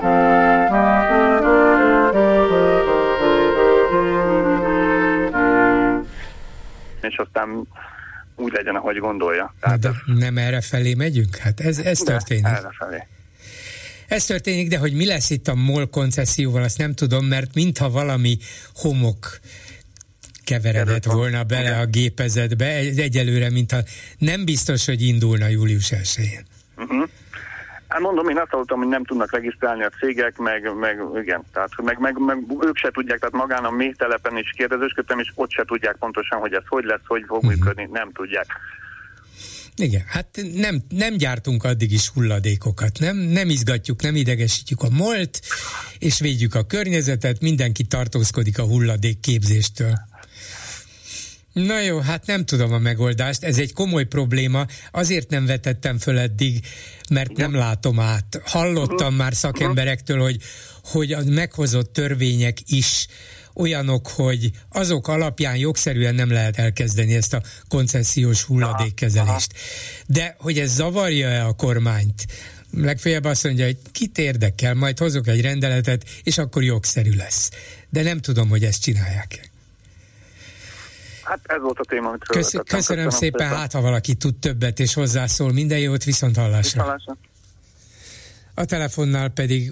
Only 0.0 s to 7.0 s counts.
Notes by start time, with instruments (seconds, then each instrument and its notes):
0.00 bassoon F3, clarinet C4, oboe A4, flute F5
0.67 bassoon G3, clarinet A#3, oboe G4, flute D#5
1.08 bassoon A3, clarinet C4
1.38 bassoon A#3, clarinet D4, oboe F4, flute D5
1.77 bassoon A3, flute C5
2.12 bassoon G3, clarinet G4, oboe A#4, flute D5
2.48 bassoon F3, flute D#5
2.84 bassoon D#3, flute C5
3.18 bassoon D3, clarinet F4
3.53 bassoon D#3, clarinet G4
3.88 bassoon F3, clarinet F4
4.24 clarinet D#4
4.41 clarinet D4
4.60 clarinet D#4, oboe A4
5.31 bassoon A#2, clarinet D4, oboe F4, flute A#4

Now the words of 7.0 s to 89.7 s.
és aztán úgy legyen, ahogy gondolja. Tehát de nem erre felé megyünk? Hát ez, ez történik. erre felé. Ez történik, de hogy mi lesz itt a MOL koncesszióval, azt nem tudom, mert mintha valami homok keveredett volna bele a gépezetbe, egyelőre, mintha nem biztos, hogy indulna július 1-én. Uh-huh. Hát mondom, én azt hallottam, hogy nem tudnak regisztrálni a cégek, meg, meg igen, tehát meg, meg, meg ők se tudják, tehát magán a mély telepen is kérdezősködtem, és ott se tudják pontosan, hogy ez hogy lesz, hogy fog uh-huh. működni, nem tudják. Igen, hát nem, nem gyártunk addig is hulladékokat, nem, nem izgatjuk, nem idegesítjük a molt, és védjük a környezetet, mindenki tartózkodik a hulladék képzéstől. Na jó, hát nem tudom a megoldást, ez egy komoly probléma, azért nem vetettem föl eddig, mert nem látom át. Hallottam már szakemberektől, hogy, hogy a meghozott törvények is olyanok, hogy azok alapján jogszerűen nem lehet elkezdeni ezt a koncesziós hulladékkezelést. De hogy ez zavarja-e a kormányt, legfeljebb azt mondja, hogy kit érdekel, majd hozok egy rendeletet, és akkor jogszerű lesz. De nem tudom, hogy ezt csinálják. Hát ez volt a téma, amit Kösz, köszönöm, köszönöm szépen, szépen, hát ha valaki tud többet és hozzászól. Minden jót, viszont hallásra. Viszont hallásra. A telefonnál pedig